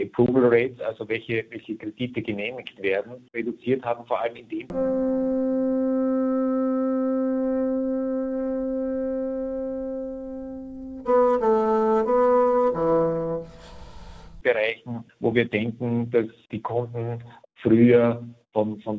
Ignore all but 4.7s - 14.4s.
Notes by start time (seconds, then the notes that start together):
4.70 C4
11.05 B3
11.39 A3
12.04 B3
12.73 E3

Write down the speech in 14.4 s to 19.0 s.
Bereichen, wo wir denken, dass die Kunden früher von, von